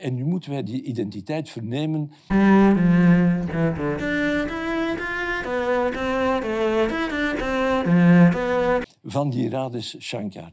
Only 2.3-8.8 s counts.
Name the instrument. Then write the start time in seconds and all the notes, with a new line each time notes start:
cello
2.30 G3
2.75 F3
3.52 E3
3.76 D3
3.99 D4
4.48 E4
4.98 F4
5.44 B3
5.94 C4
6.42 A3
6.89 E4
7.10 D4
7.39 C4
7.85 F3
8.32 B3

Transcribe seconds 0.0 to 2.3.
En nu moeten wij die identiteit vernemen